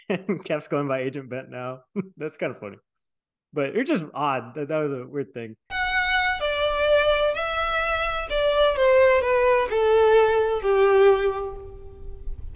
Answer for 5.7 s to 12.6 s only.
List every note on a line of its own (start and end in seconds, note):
5.70 6.40 F#5
6.40 7.34 D5
7.34 8.28 E5
8.30 8.76 D5
8.76 9.21 C5
9.21 9.68 B4
9.70 10.61 A4
10.61 11.55 G4